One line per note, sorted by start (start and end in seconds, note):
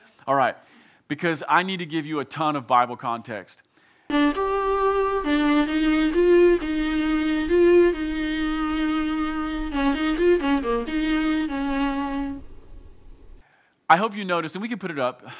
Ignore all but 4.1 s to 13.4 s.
4.10 4.32 D4
4.35 5.24 G4
5.24 5.66 D4
5.66 6.11 D#4
6.14 6.59 F4
6.61 7.48 D#4
7.48 7.93 F4
7.93 9.72 D#4
9.72 9.94 C#4
9.94 10.17 D#4
10.17 10.40 F4
10.40 10.62 C#4
10.62 10.85 A#3
10.87 11.48 D#4
11.48 12.38 C#4